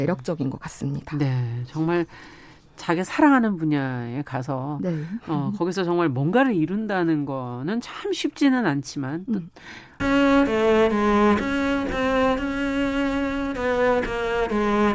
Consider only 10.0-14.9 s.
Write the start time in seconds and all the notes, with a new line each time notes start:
10.00 C#4
10.46 A3
10.90 G#3
11.39 C#4
11.92 C4
12.38 C#4
13.55 B3
14.05 A#3
14.50 G#3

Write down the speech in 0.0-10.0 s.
매력적인 것 같습니다. 네, 정말 자기 사랑하는 분야에 가서 네. 어, 거기서 정말 뭔가를 이룬다는 거는 참 쉽지는 않지만 또 음.